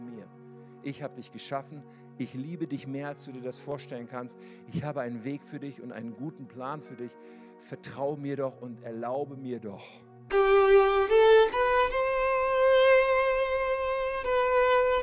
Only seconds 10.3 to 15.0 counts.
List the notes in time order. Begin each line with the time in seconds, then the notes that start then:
10.31 G4
11.09 A4
11.52 B4
11.90 C5
14.24 B4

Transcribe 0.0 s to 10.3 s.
mir. Ich habe dich geschaffen, ich liebe dich mehr, als du dir das vorstellen kannst. Ich habe einen Weg für dich und einen guten Plan für dich. Vertraue mir doch und erlaube mir doch,